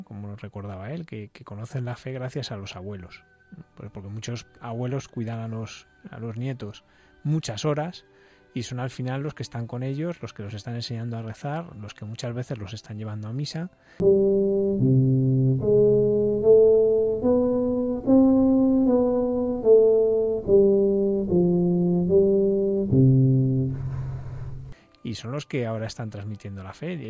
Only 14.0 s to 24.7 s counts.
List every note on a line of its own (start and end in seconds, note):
14.00 14.79 G3
14.79 15.60 C3
15.60 16.41 G#3
16.41 17.22 A3
17.22 18.03 B3
18.05 18.86 C4
18.86 19.62 B3
19.62 20.43 A3
20.46 21.28 G3
21.29 22.08 F3
22.08 22.89 G3
22.90 23.71 C3